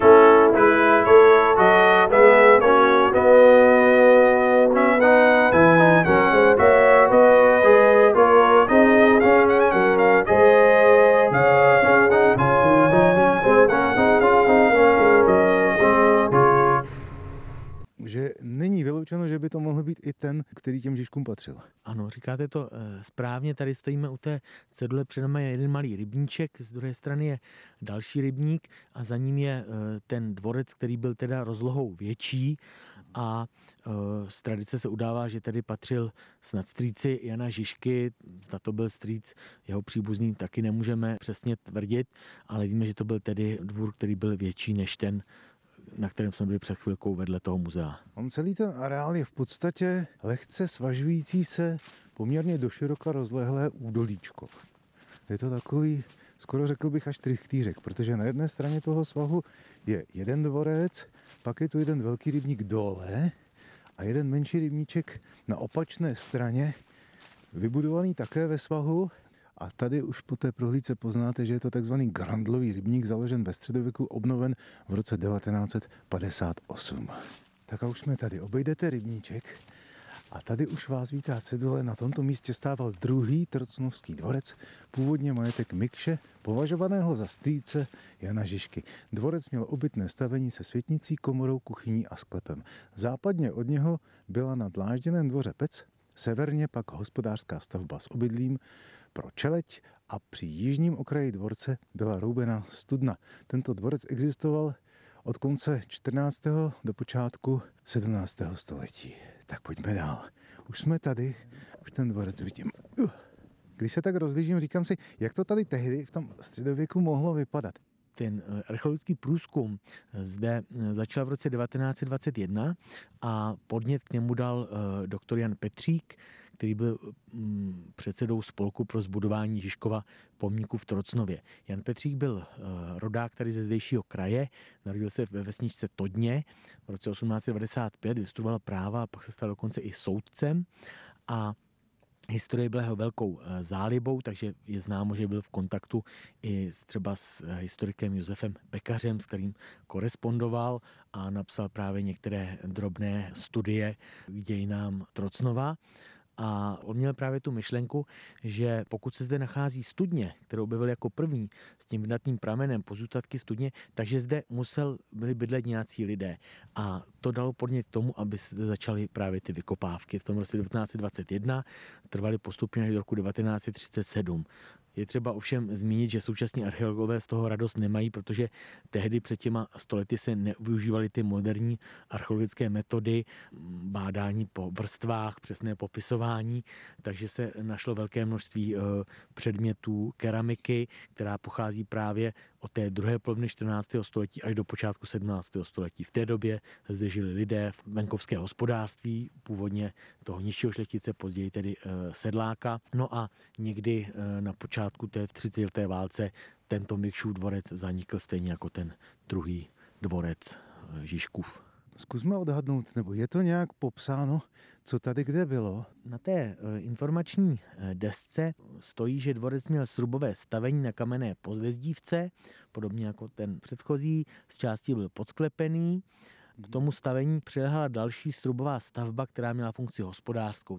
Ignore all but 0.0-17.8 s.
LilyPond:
<<
  \new Staff \with { instrumentName = "trumpet" } { \time 4/4 \tempo 4 = 114 a'4 b'4 cis''4 dis''4 | e''4 cis''4 dis''2~ | dis''4 e''8 fis''4 gis''4 fis''8~ | fis''8 e''4 dis''2 cis''8~ |
cis''8 dis''4 f''8 fis''16 gis''16 fis''8 f''8 dis''8~ | dis''4. f''4. fis''8 gis''8~ | gis''2 fis''4 f''4~ | f''4 dis''2 cis''4 | }
  \new Staff \with { instrumentName = "horn" } { \time 4/4 e'2 a'2 | gis'4 fis'2.~ | fis'4. b'2 ais'8 | c''8 cis''4 b'2 ais'8~ |
ais'8 gis'2 ais'4 c''8~ | c''4. cis''4 gis'4 cis''8~ | cis''4. c''8 ais'8 gis'4. | ais'2 gis'2 | }
  \new Staff \with { instrumentName = "trombone" } { \time 4/4 cis'4 e'2 fis'4 | b4 cis'4 b2~ | b4 cis'8 dis'4 e'8 dis'8 cis'8~ | cis'8 fis'2 gis'4 f'8~ |
f'8 dis'4 cis'2 gis'8~ | gis'2~ gis'8 cis'8 dis'8 f'8~ | f'8 dis'8 cis'8 c'8 cis'8 dis'8 f'8 dis'8 | cis'2 c'4 f'4 | }
  \new Staff \with { instrumentName = "tuba" } { \time 4/4 a4 gis4 a4 fis4 | gis4 ais4 b2~ | b2~ b8 e4 fis8 | gis8 ais4 b4 gis4 ais8~ |
ais8 c'4 cis'4 fis4 gis8~ | gis4. cis4 cis'4 cis8 | dis8 f8 fis8 gis8 ais8 c'8 cis'8 c'8 | ais8 gis8 fis4 gis4 cis4 | }
>>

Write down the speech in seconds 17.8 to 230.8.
že není vyloučeno, že by to mohl být i ten, který těm Žižkům patřil. Ano, říkáte to eh, správně. Tady stojíme u té cedule, před námi je jeden malý rybníček, z druhé strany je další rybník a za ním je eh, ten dvorec, který byl teda rozlohou větší a eh, z tradice se udává, že tedy patřil snad strýci Jana Žižky, zda to byl strýc jeho příbuzný, taky nemůžeme přesně tvrdit, ale víme, že to byl tedy dvůr, který byl větší než ten na kterém jsme byli před chvilkou vedle toho muzea. On celý ten areál je v podstatě lehce svažující se poměrně doširoka rozlehlé údolíčko. Je to takový, skoro řekl bych až trichtýřek, protože na jedné straně toho svahu je jeden dvorec, pak je tu jeden velký rybník dole a jeden menší rybníček na opačné straně, vybudovaný také ve svahu a tady už po té prohlídce poznáte, že je to takzvaný grandlový rybník, založen ve středověku, obnoven v roce 1958. Tak a už jsme tady. Obejdete rybníček a tady už vás vítá cedule. Na tomto místě stával druhý trocnovský dvorec, původně majetek Mikše, považovaného za strýce Jana Žižky. Dvorec měl obytné stavení se světnicí, komorou, kuchyní a sklepem. Západně od něho byla na dlážděném dvoře pec, severně pak hospodářská stavba s obydlím, pro čeleť a při jižním okraji dvorce byla roubena studna. Tento dvorec existoval od konce 14. do počátku 17. století. Tak pojďme dál. Už jsme tady, už ten dvorec vidím. Když se tak rozlížím, říkám si, jak to tady tehdy v tom středověku mohlo vypadat ten eh, archeologický průzkum zde eh, začal v roce 1921 a podnět k němu dal eh, doktor Jan Petřík, který byl mm, předsedou spolku pro zbudování Žižkova pomníku v Trocnově. Jan Petřík byl rodák tady ze zdejšího kraje, narodil se ve vesničce Todně v roce 1895, vystudoval práva a pak se stal dokonce i soudcem a Historie byla jeho velkou eh, zálibou, takže je známo, že byl v kontaktu i třeba s eh, historikem Josefem Pekařem, s kterým korespondoval a napsal právě některé drobné studie k dějinám Trocnova. A on měl právě tu myšlenku, že pokud se zde nachází studně, kterou objevil jako první s tím vnatným pramenem pozůstatky studně, takže zde musel byli bydlet nějací lidé. A to dalo podnět tomu, aby se začaly právě ty vykopávky. V tom roce 1921 trvaly postupně až do roku 1937. Je třeba ovšem zmínit, že současní archeologové z toho radost nemají, protože tehdy před těma stolety se nevyužívaly ty moderní archeologické metody bádání po vrstvách, přesné popisování, takže se našlo velké množství eh, předmětů keramiky, která pochází právě od té druhé poloviny 14. století až do počátku 17. století. V té době zde žili lidé v venkovské hospodářství, původně toho nižšího šlechtice, později tedy eh, sedláka. No a někdy eh, na počátku té 30. leté válce tento Mikšův dvorec zanikl stejně jako ten druhý dvorec eh, Žižkův. Zkusme odhadnout, nebo je to nějak popsáno, co tady kde bylo? Na té eh, informační eh, desce stojí, že dvorec měl srubové stavení na kamenné pozvězdívce, podobně jako ten předchozí, z části byl podsklepený k tomu stavení přilehala další strubová stavba, která měla funkci hospodářskou.